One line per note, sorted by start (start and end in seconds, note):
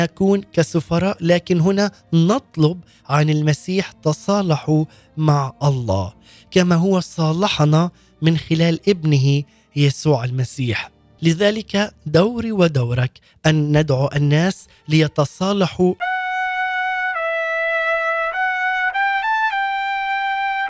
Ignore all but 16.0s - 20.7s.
16.00 17.14 F#5
17.14 18.32 E5
18.33 18.91 F#5
18.93 19.22 G5
19.22 19.51 A5
19.51 20.68 G5